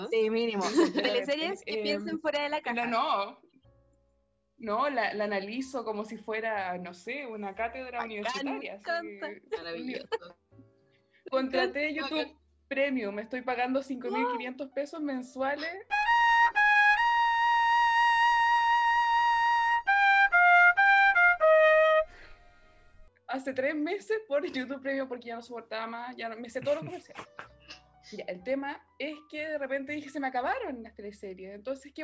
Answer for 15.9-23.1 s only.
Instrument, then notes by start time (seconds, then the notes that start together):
trumpet
15.90 G#5
16.06 A#5
16.54 G#5
16.96 A#5
19.86 G5
20.31 F5
20.76 G5
21.14 F5
21.40 D#5